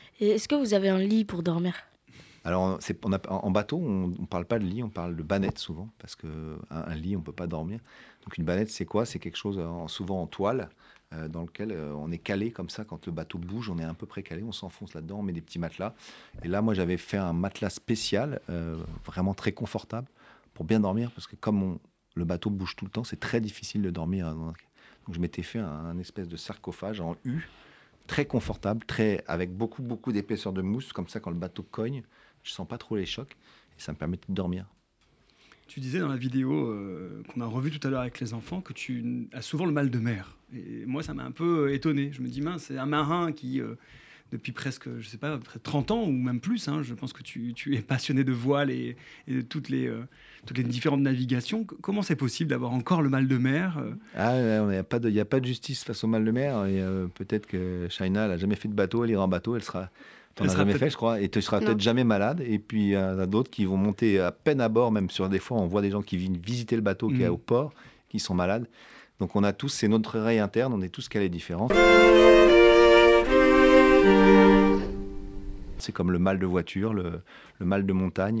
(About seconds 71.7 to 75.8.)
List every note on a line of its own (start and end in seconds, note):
71.70 72.46 A3
71.70 73.25 F4
71.70 72.49 C5
71.70 72.11 F5
72.15 72.48 D#5
72.48 73.25 A#3
72.48 73.25 A#4
72.48 73.23 D5
73.25 74.01 C4
73.25 74.03 D#4
73.25 74.80 G4
73.25 74.03 C5
74.02 74.78 G3
74.02 74.79 D4
74.02 74.79 A#4